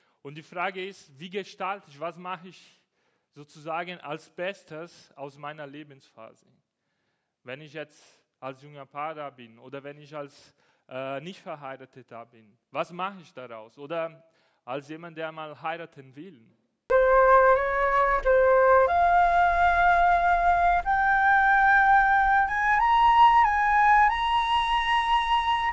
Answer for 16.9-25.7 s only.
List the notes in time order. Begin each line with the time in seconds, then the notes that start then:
16.90 C5
17.55 C#5
18.24 C5
18.87 F5
20.84 G5
22.48 G#5
22.79 A#5
23.44 G#5
24.09 A#5